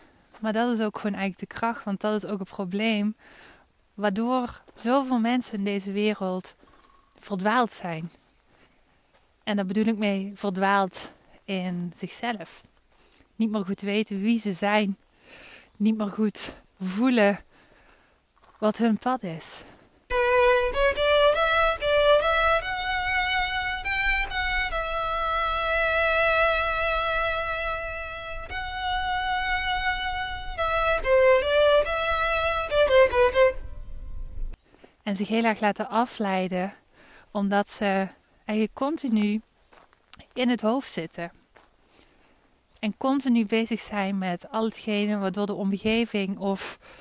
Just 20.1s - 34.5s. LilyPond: \new Staff \with { instrumentName = "violin" } { \time 4/4 \tempo 4 = 143 b'4. cis''8 d''4 e''4 | d''4 e''4 fis''2~ | fis''4 g''4 fis''4 e''4~ | e''1~ |
e''1 | fis''1~ | fis''4 e''4 c''4 d''4 | e''2 d''8 c''8 b'8 c''8 | }